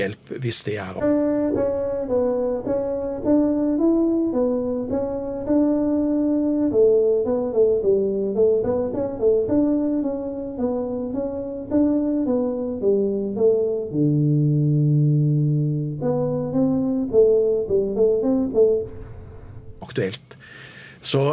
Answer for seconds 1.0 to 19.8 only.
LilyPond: \new Staff \with { instrumentName = "tuba" } { \time 4/4 \tempo 4 = 108 d'4 cis'4 b4 cis'4 | d'4 e'4 b4 cis'4 | d'2~ d'16 a4 b8 a16~ | a16 g4 a8 b8 cis'8 a8 d'8.~ |
d'16 cis'4 b4 cis'4 d'8.~ | d'16 b4 g4 a4 d8.~ | d2. b4 | c'4 a4 g8 a8 c'8 a8 | }